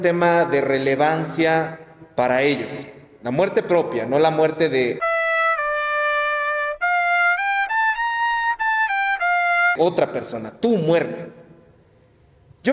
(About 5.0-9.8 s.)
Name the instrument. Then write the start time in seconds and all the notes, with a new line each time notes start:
trumpet
5.00 E5
5.56 D5
6.81 F5
7.37 G5
7.69 A5
7.95 A#5
8.59 A5
8.88 G5
9.19 F5